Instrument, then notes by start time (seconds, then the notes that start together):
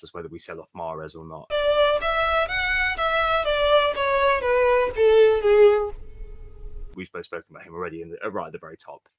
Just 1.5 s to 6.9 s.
violin
1.50 D5
2.01 E5
2.48 F#5
2.97 E5
3.45 D5
3.95 C#5
4.41 B4
4.95 A4
5.41 G#4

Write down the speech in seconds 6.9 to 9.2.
We've both spoken about him already, and uh, right at the very top.